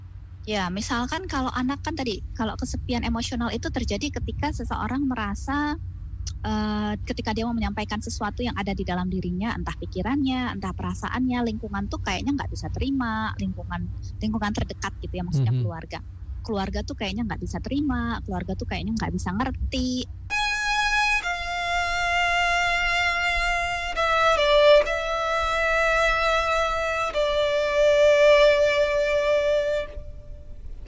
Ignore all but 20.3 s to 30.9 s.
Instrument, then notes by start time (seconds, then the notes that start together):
violin
20.30 G#5
21.22 F5
23.95 E5
24.37 D5
24.85 E5
27.13 D5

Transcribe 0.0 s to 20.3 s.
Ya, misalkan kalau anak kan tadi kalau kesepian emosional itu terjadi ketika seseorang merasa uh, ketika dia mau menyampaikan sesuatu yang ada di dalam dirinya, entah pikirannya, entah perasaannya, lingkungan tuh kayaknya nggak bisa terima, lingkungan lingkungan terdekat gitu ya, maksudnya mm -hmm. keluarga. Keluarga tuh kayaknya nggak bisa terima, keluarga tuh kayaknya nggak bisa ngerti.